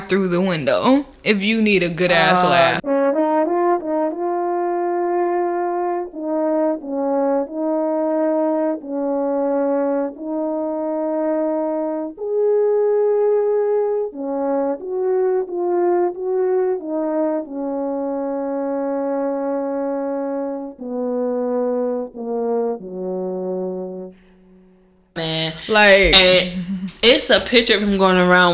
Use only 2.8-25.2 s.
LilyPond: \new Staff \with { instrumentName = "horn" } { \time 4/4 \tempo 4 = 90 cis'8 dis'8 f'8 dis'8 f'2~ | f'4 dis'4 cis'4 dis'4~ | dis'4 cis'2 dis'4~ | dis'2 gis'2~ |
gis'4 cis'4 fis'4 f'4 | fis'4 dis'4 cis'2~ | cis'2. b4~ | b4 ais4 fis2 | }